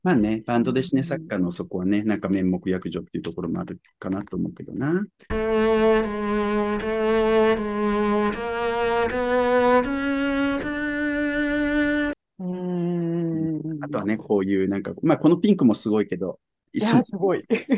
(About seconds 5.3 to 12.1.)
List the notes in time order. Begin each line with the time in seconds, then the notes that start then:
5.30 A3
6.04 G#3
6.81 A3
7.57 G#3
8.34 A#3
9.10 B3
9.84 C#4
10.62 D4